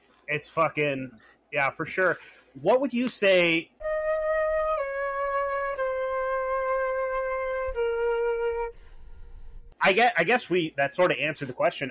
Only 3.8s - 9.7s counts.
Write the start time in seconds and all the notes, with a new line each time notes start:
3.80 D#5
4.77 C#5
5.77 C5
7.74 A#4